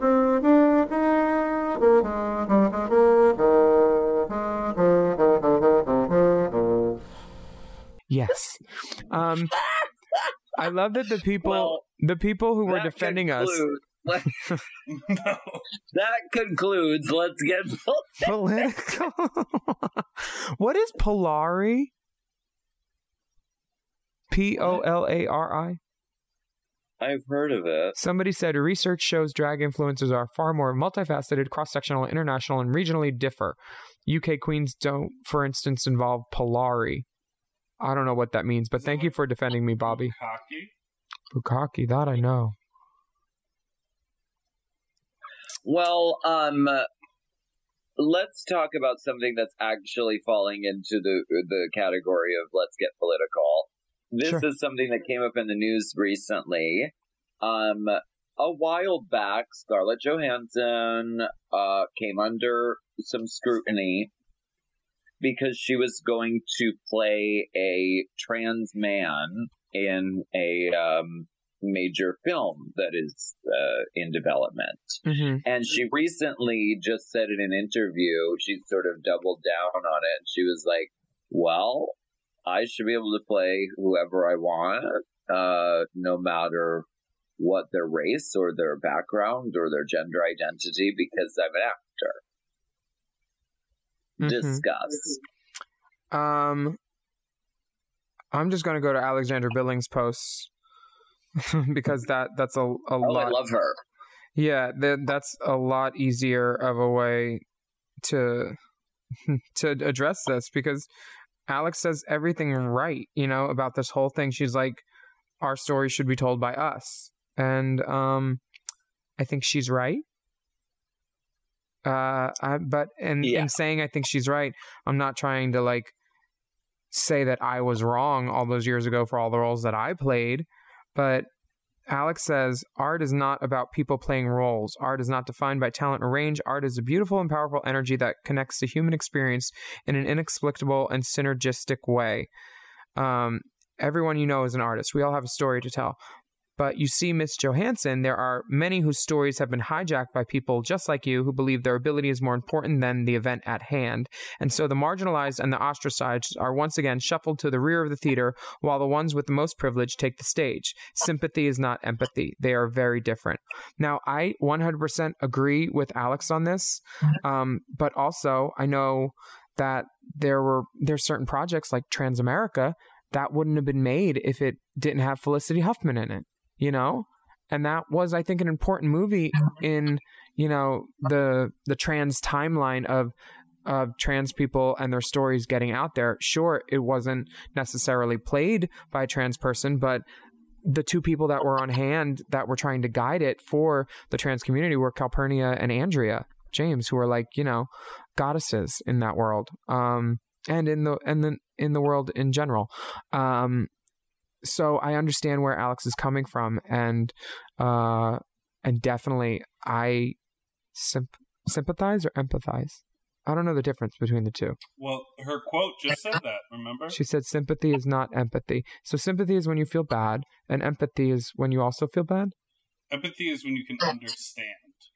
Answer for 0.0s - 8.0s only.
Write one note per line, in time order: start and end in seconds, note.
0.00 0.41 C4
0.41 0.86 D4
0.89 1.80 D#4
1.80 2.02 A#3
2.02 2.47 G#3
2.48 2.70 G3
2.71 2.89 G#3
2.89 3.34 A#3
3.37 4.27 D#3
4.28 4.73 G#3
4.76 5.17 F3
5.17 5.39 D#3
5.41 5.59 D3
5.59 5.82 D#3
5.85 6.08 C3
6.08 6.50 F3
6.50 6.95 A#2